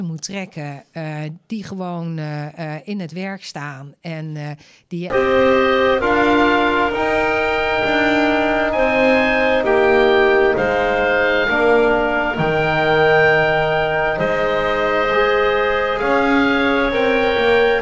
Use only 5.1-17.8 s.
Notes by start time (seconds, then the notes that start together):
5.10 C4 G4 C5 D#5
6.00 D4 F4 A#4 F5
6.91 D#4 G5
7.84 D4
8.72 C4 C5 G#5
9.63 A#3 G4 G5
10.55 G#3 C5 F5
11.49 A#3 D4 A#4
12.35 D#3 D#4 G5
14.16 G#3 C5 D#5
15.12 G#4
15.98 C#4 C#5 F5
16.91 C4 A#4 G5
17.37 A#3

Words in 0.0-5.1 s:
moet trekken uh, die gewoon uh, in het werk staan en die